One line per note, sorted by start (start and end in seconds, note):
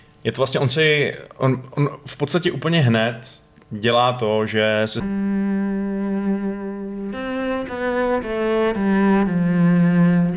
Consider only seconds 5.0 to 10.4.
5.00 7.12 G3
7.12 7.66 C4
7.68 8.22 B3
8.22 8.75 A3
8.75 9.26 G3
9.26 10.33 F3